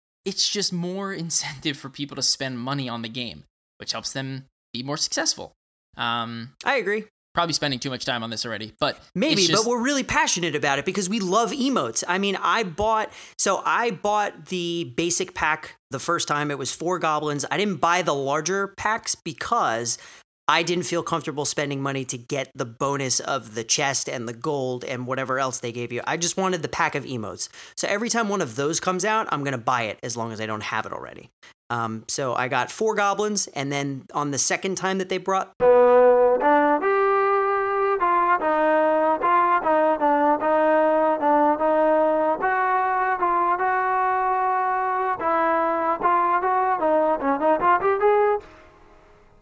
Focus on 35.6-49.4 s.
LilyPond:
\new Staff \with { instrumentName = "trombone" } { \time 4/4 \tempo 4 = 150 b2 d'4 g'4~ | g'2 f'4 dis'4~ | dis'4 f'4 dis'4 d'4 | dis'2 d'4 dis'4~ |
dis'4 fis'2 f'4 | fis'1 | e'2 f'4 fis'4 | dis'4 cis'8 dis'8 f'8 g'8 gis'4 | }